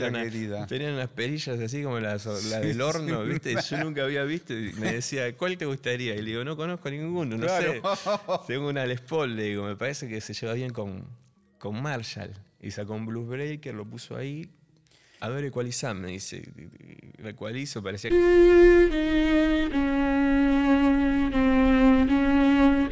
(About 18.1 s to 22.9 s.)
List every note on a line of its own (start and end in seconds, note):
18.10 18.90 F4
18.90 19.70 D#4
19.71 21.31 C#4
21.31 22.08 C4
22.08 22.88 C#4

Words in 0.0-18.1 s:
tenían, una- tenían unas perillas así como las la del horno, ¿viste? Yo nunca había visto. Y me decía, ¿cuál te gustaría? Y le digo, no conozco ninguno, no Claro. sé. Tengo una Les Paul, le digo, me parece que se lleva bien con, con Marshall. Y sacó un Blues Breaker, lo puso ahí. A ver, ecualizame, me dice. Ecualizo, parecía